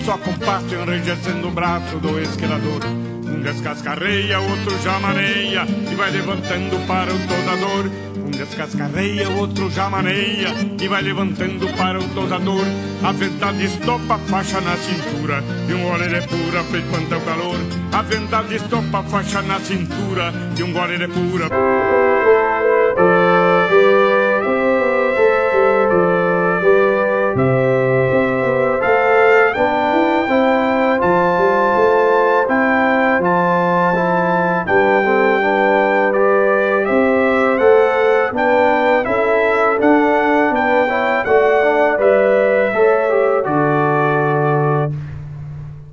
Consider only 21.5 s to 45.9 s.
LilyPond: <<
  \new Staff \with { instrumentName = "trumpet" } { \time 4/4 \tempo 4 = 82 c''2 d''2 | e''2 d''2 | e''2 f''4 g''4~ | g''4 a''2 g''4 |
a''2 g''2 | d''4 e''4 fis''4 g''4 | e''4 fis''4 g''4 fis''4 | e''2 d''2 | }
  \new Staff \with { instrumentName = "horn" } { \time 4/4 g'4 a'8 b'8 c''4 b'4 | c''2. b'4 | c''2. b'4 | c''1~ |
c''2 b'8 a'8 b'4~ | b'4 c''2 b'4 | a'2 b'8 cis''8 d''4~ | d''4 cis''4 a'2 | }
  \new Staff \with { instrumentName = "trombone" } { \time 4/4 e'2 a'4 g'4~ | g'4 a'2 g'4~ | g'2 a'4 d'4 | e'4 f'2 e'4 |
f'4 e'4 d'8 c'8 d'4 | g'2 a'4 d'4 | e'4 d'4. e'8 fis'8 d'8 | b'4 a'8 g'8 fis'2 | }
  \new Staff \with { instrumentName = "tuba" } { \time 4/4 c'8 b8 a4 f4 g4 | c'8 b8 a8 g8 f4 g4 | c4 c'8 b8 a4 b8 e'8 | c'4 f8 g8 a4 c'4 |
f2 g2~ | g4 c'4 a4 b4 | cis'4 d'4 b4 a4 | g4 a4 d2 | }
>>